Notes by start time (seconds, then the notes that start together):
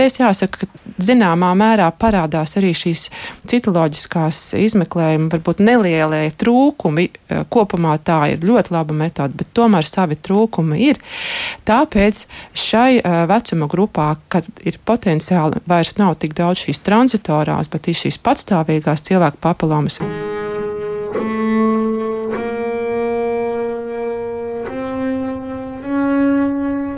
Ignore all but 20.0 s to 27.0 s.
20.00 G#3
21.17 A3
22.35 A#3
24.67 C4
25.83 C#4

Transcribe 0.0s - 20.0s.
es jāsaka, ka zināmā mērā parādās arī šīs citoloģiskās izmeklējuma, varbūt nelielie trūkumi. Uh, kopumā tā ir ļoti laba metode, bet tomēr savi trūkumi ir. Tāpēc šai uh, vecuma grupā, kad ir potenciāli vairs nav tik daudz šīs transitorās, bet ir šīs patstāvīgās cilvēku papilomas